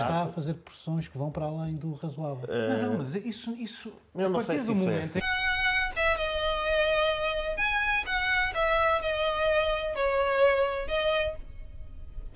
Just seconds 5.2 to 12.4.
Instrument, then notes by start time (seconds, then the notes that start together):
violin
5.20 F#5
5.96 E5
6.17 D#5
7.56 G#5
8.06 F#5
8.54 E5
9.01 D#5
9.95 C#5
10.88 D#5